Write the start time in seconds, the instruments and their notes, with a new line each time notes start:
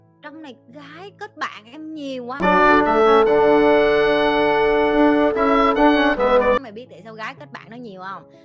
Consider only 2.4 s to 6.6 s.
2.40 bassoon F#3, trombone D4, horn F#4, oboe D5
2.67 bassoon D3
2.85 bassoon A3, horn A4, oboe E5
3.05 trombone C#4
3.25 bassoon D3, trombone D4, oboe F#5
4.92 bassoon D4
5.34 bassoon C#4, trombone E4, oboe E5
5.75 bassoon D4, trombone D4, oboe F#5
5.94 trombone C#4
6.16 bassoon G#3, trombone B3, horn B4, oboe E5
6.40 oboe D5